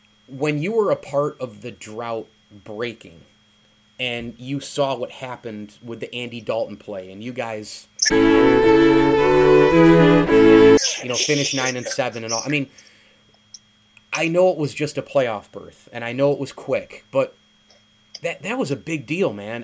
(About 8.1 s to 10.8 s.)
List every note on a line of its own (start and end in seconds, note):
8.10 8.35 A2
8.10 8.60 C#4
8.10 8.62 E4
8.10 9.16 A4
8.35 8.62 B2
8.63 9.18 C#3
8.63 9.17 E4
8.63 9.74 A4
9.16 9.71 D3
9.16 9.71 F#4
9.16 10.24 B4
9.71 10.25 E3
9.71 9.98 E4
9.71 10.27 G#4
9.98 10.25 D4
10.27 10.77 A2
10.27 10.77 C#4
10.27 10.77 E4
10.27 10.77 A4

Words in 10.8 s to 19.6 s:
you know, finished nine and seven and all. I mean, I know it was just a playoff berth, and I know it was quick, but that that was a big deal, man.